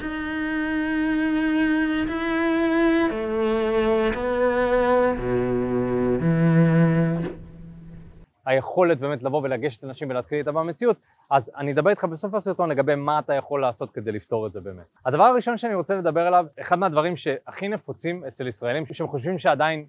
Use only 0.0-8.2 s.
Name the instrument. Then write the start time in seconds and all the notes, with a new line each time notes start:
cello
0.00 D#4
2.07 E4
3.10 A3
4.13 B3
5.17 B2
6.19 E3